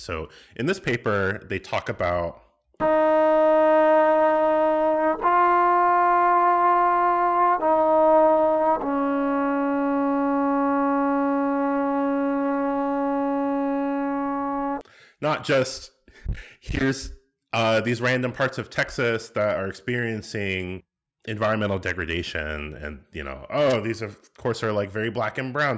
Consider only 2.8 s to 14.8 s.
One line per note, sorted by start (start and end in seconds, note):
2.80 5.17 D#4
5.22 7.60 F4
7.60 8.80 D#4
8.81 14.81 C#4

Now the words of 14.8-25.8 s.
not just here's uh, these random parts of Texas that are experiencing environmental degradation and you know oh these of course are like very black and brown